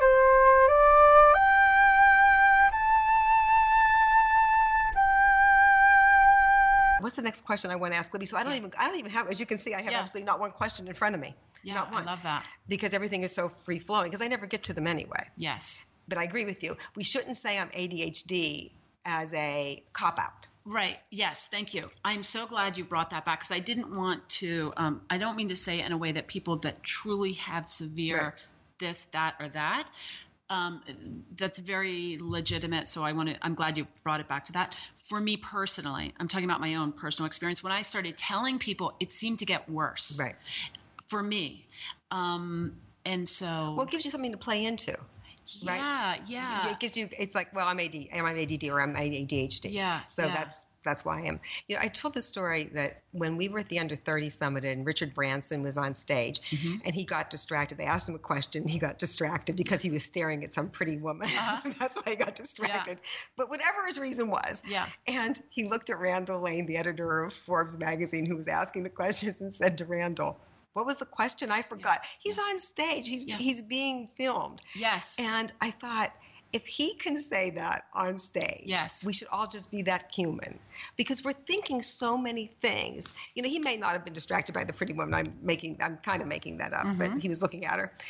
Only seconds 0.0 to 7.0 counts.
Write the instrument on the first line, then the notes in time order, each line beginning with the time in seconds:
flute
0.00 C5
0.68 D5
1.33 G5
2.71 A5
4.94 G5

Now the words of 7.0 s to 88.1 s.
What's the next question I want to ask Libby?" So I don't Yeah. even I don't even have. As you can see, I have Yeah. absolutely not one question in front of me. Yeah, Not I love that. Because everything is so free flowing. Because I never get to them anyway. Yes. But I agree with you. We shouldn't say I'm ADHD as a cop out. Right. Yes. Thank you. I'm so glad you brought that back because I didn't want to. Um, I don't mean to say in a way that people that truly have severe Right. this, that, or that. Um, that's very legitimate. So I want to. I'm glad you brought it back to that. For me personally, I'm talking about my own personal experience. When I started telling people, it seemed to get worse. Right. For me. Um, and so. Well, it gives you something to play into. right? yeah. Yeah. It gives you. It's like, well, I'm AD, am I ADD or I'm ADHD? Yeah, So yeah. that's that's why I am. You know, I told the story that when we were at the Under 30 Summit and Richard Branson was on stage Mm-hmm. and he got distracted. They asked him a question. He got distracted because he was staring at some pretty woman. that's why he got distracted. But whatever his reason was. Uh-huh. Yeah. And he looked at Randall Lane, the editor of Forbes magazine, who was asking the questions, and said to Randall. What was the question? I forgot. He's on stage. He's Yeah. he's being filmed. Yes. And I thought, if he can say that on stage, Yes. we should all just be that human because we're thinking so many things. You know, he may not have been distracted by the pretty woman. I'm making, I'm kind of making that up, Mm-hmm. but he was looking at her.